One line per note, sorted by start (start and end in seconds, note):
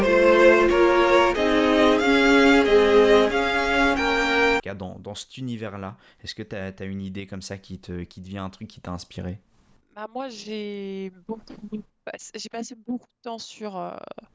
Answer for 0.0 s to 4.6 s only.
0.00 0.68 A3
0.00 1.36 F4
0.00 0.65 C5
0.00 0.68 C5
0.68 1.35 A#3
0.68 1.35 A#4
0.68 1.34 C#5
1.35 2.00 C4
1.35 2.02 D#4
1.35 3.95 G#4
1.35 1.98 D#5
1.98 2.65 C#4
1.98 2.63 F5
2.64 3.31 G#3
2.64 3.30 C4
2.64 3.30 D#5
3.30 3.95 C#4
3.30 4.60 C#4
3.30 3.96 F5
3.96 4.60 A#3
3.96 4.60 A#4
3.96 4.60 G5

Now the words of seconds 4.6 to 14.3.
cas dans, cet univers-là? Est-ce que tu as, une idée comme ça qui te, qui devient un truc qui t'a inspiré? Bah, Moi, j'ai beaucoup j'ai passé beaucoup de temps sur, euh,